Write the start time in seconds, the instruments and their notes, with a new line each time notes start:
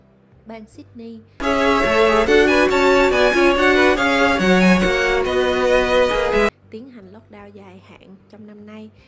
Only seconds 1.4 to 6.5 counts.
1.40 cello C#4, viola G#4, violin C#5 E5
1.84 cello A3, viola A4
2.07 viola G#4
2.26 cello D4, viola F#4, violin A4 F#5
2.47 violin B4 G#5
2.69 cello C#4, violin C#5 A5
3.11 cello B3, violin D5 G#5
3.33 cello C#4, viola F4, violin C#5
3.54 cello D4, viola F#4, violin F#5
3.75 violin B4
3.95 cello C#4, viola G#4, violin C#5 F5
4.39 cello F#3, viola F#4, violin F#5
4.60 violin G#5
4.79 cello A#3, violin F#5
5.24 cello B3, violin B4 D#5
6.09 cello A#3, viola G#4
6.32 cello G#3, violin E5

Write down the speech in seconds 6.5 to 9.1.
tiến hành lockdown dài hạn trong năm nay